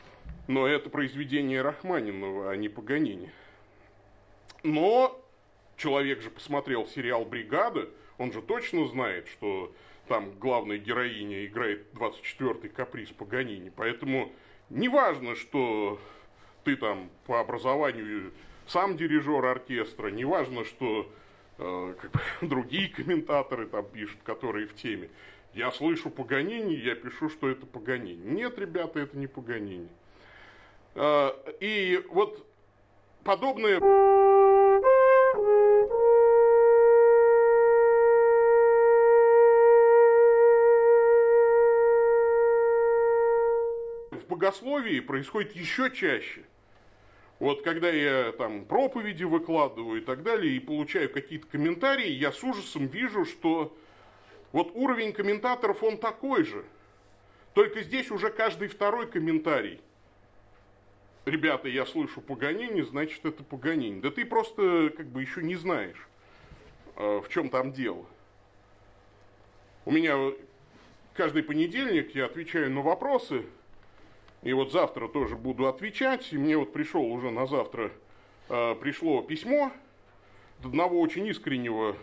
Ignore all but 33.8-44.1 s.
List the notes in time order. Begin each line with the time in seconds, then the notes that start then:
33.80 G4
34.83 C5
35.35 G#4
35.90 A#4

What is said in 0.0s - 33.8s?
но это произведение Рахманинова, а не Паганини. Но человек же посмотрел сериал «Бригада», он же точно знает, что там главная героиня играет 24-й каприз Паганини. Поэтому неважно, что ты там по образованию сам дирижер оркестра, неважно, что э, как бы, другие комментаторы там пишут, которые в теме. Я слышу Паганини, я пишу, что это Паганини. Нет, ребята, это не Паганини. Э, и вот подобное